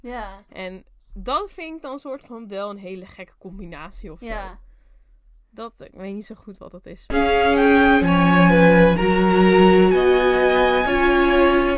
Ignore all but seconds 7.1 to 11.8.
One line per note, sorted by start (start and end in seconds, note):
7.10 8.01 C#4
7.10 8.97 C#4
7.10 8.04 G#4
7.10 7.56 F5
7.56 8.03 G5
8.01 8.95 F3
8.01 8.50 C#5
8.01 8.96 G#5
8.50 8.96 B4
8.96 9.92 F#3
8.96 10.85 F#4
8.96 9.89 A#4
8.96 9.90 A#5
9.90 10.85 B3
9.90 10.86 D#5
9.90 11.78 G#5
10.85 11.78 C#4
10.85 11.78 F4
10.85 11.78 C#5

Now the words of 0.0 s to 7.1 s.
Ja, En dat vind ik dan soort van wel een hele gekke combinatie of zo. ja. Dat, ik weet niet zo goed wat dat is.